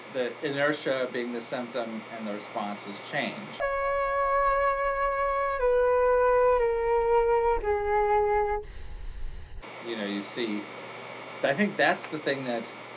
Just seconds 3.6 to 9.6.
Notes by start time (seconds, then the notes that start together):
3.60 C#5
5.59 B4
6.59 A#4
7.62 G#4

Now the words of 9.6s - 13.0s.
You know, you see. I think that's the thing that.